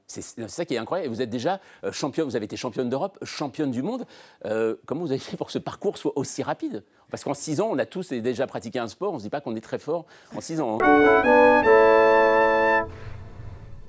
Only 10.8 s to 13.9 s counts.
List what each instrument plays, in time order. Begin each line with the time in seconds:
10.80 tuba D4, trombone F#4, horn A4, trumpet F#5
11.02 tuba C#4, trombone E4
11.23 tuba B3, trombone D4, horn B4, trumpet G#5
11.62 tuba A3, trombone E4, horn C#5, trumpet A5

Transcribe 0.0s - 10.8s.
C'est ça qui est incroyable. Vous êtes déjà euh, championne, vous avez été championne d'Europe, championne du monde. Euh, comment vous avez fait pour que ce parcours soit aussi rapide? Parce qu'en six ans, on a tous déjà pratiqué un sport, on ne se dit pas qu'on est très fort en six ans.